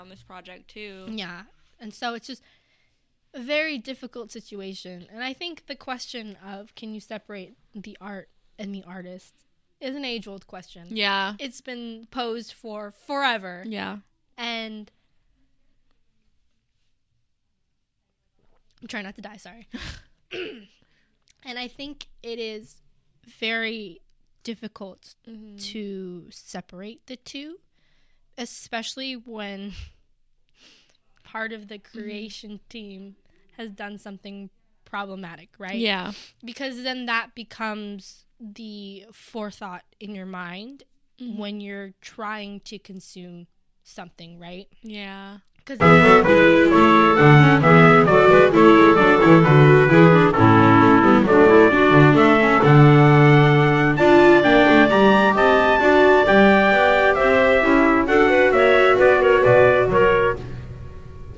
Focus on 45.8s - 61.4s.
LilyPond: <<
  \new Staff \with { instrumentName = "trumpet" } { \time 4/4 \tempo 4 = 132 e''4 b'4 cis''4 fis''4 | e''4 d''4 cis''4 d''8 cis''8 | b'2 a'2 | d''2 e''4 fis''4~ |
fis''2 a''4 g''4 | ais''4 a''2 g''4~ | g''4 e''2 fis''4 | e''4 d''8 cis''8 d''4 cis''4 | }
  \new Staff \with { instrumentName = "clarinet" } { \time 4/4 gis'8 a'8 b'4 a'2 | gis'4 a'8 b'8 a'2~ | a'4 gis'4 e'2 | d'8 e'8 fis'4 a'2~ |
a'2 d''2~ | d''4 dis''4 d''2~ | d''4 c''4 e'4 a'8 b'8 | cis''4 b'8 ais'8 b'4 ais'4 | }
  \new Staff \with { instrumentName = "viola" } { \time 4/4 b4 e'2 d'8 cis'8 | b4 fis'4 e'4 d'8 e'8 | fis'4 e'8 d'8 cis'4. b8 | a4 d'4. cis'8 d'4~ |
d'2 f'4 d'4 | g'2 fis'4 g'4~ | g'2. fis'4~ | fis'1 | }
  \new Staff \with { instrumentName = "double bass" } { \time 4/4 e8 fis8 gis4 a4 d4 | e4 fis8 gis8 a8 gis8 fis8 e8 | d4 e4 a,4 a8 g8 | fis4. d8 a4 d4~ |
d2 d'4 ais8 a8 | g4 c'4 d'4 g4 | b4 c'4 cis'4 d'4 | ais4 b4 b,4 fis4 | }
>>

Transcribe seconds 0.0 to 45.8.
on this project too? Yeah. And so it's just a very difficult situation. And I think the question of can you separate the art and the artist is an age old question. Yeah. It's been posed for forever. Yeah. And I'm trying not to die, sorry. and I think it is very difficult Mm-hmm. to separate the two, especially when part of the creation team has done something problematic, right? Yeah. Because then that becomes the forethought in your mind Mhm. when you're trying to consume something, right? Yeah. Because